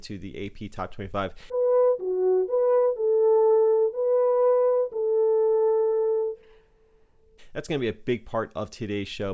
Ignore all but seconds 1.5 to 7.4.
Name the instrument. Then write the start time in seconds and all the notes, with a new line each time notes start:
horn
1.50 B4
1.99 F#4
2.48 B4
2.96 A4
3.93 B4
4.92 A4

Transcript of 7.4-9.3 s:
That's going to be a big part of today's show.